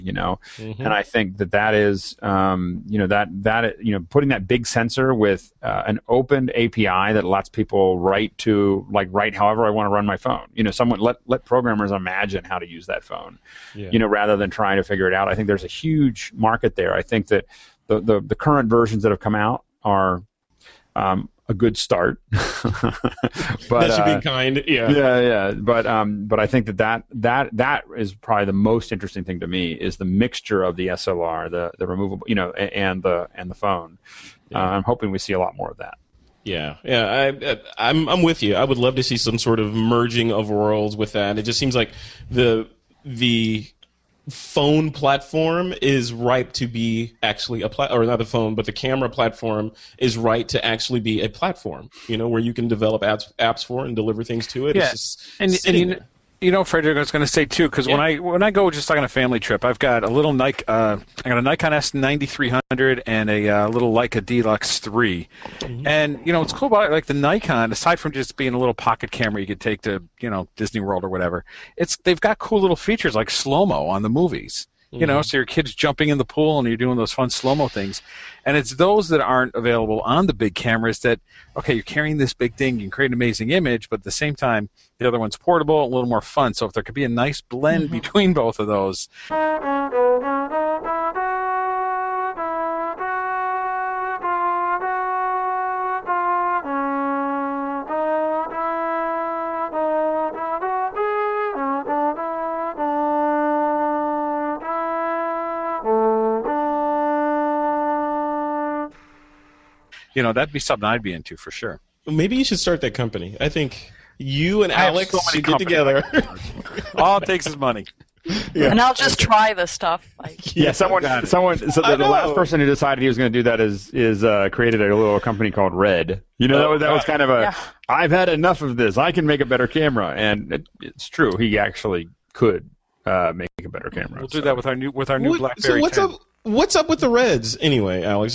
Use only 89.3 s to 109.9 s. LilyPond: \new Staff \with { instrumentName = "trombone" } { \time 4/4 \tempo 4 = 98 dis'8 cis'8 b8 cis'8 dis'8 e'8 fis'4~ | fis'4 e'4 fis'2 | f'4 fis'2 f'4 | cis'2 dis'4 e'4~ |
e'4 dis'4 e'8 fis'8 gis'4 | cis'8 d'8 e'4 d'2~ | d'4 e'2 a4 | d'1 | }